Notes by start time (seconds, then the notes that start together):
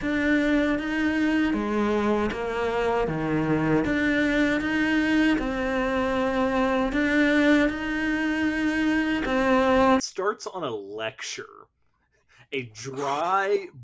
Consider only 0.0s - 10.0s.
0.01 D4
0.78 D#4
1.53 G#3
2.31 A#3
3.07 D#3
3.84 D4
4.60 D#4
5.38 C4
6.92 D4
7.69 D#4
9.25 C4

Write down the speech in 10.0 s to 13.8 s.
starts on a lecture, a dry,